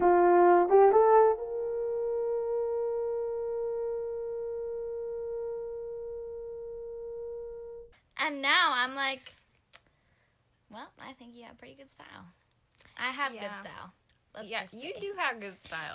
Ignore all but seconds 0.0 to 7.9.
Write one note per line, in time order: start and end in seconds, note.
0.00 0.69 F4
0.69 0.92 G4
0.92 1.38 A4
1.38 7.89 A#4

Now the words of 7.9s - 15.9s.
And now I'm like well, I think you have pretty good style. I have Yeah. good style. Let's yeah, you do have good style.